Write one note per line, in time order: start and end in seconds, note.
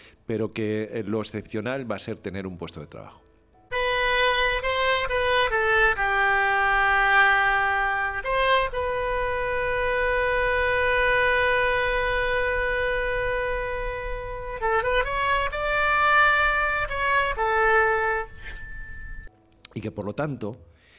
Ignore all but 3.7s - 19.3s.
3.71 4.62 B4
4.62 5.07 C5
5.09 5.50 B4
5.50 5.95 A4
5.96 8.23 G4
8.23 8.69 C5
8.72 14.60 B4
14.60 14.83 A4
14.83 15.04 B4
15.04 15.50 C#5
15.51 16.88 D5
16.89 17.34 C#5
17.37 18.27 A4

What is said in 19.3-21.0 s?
Y que por lo tanto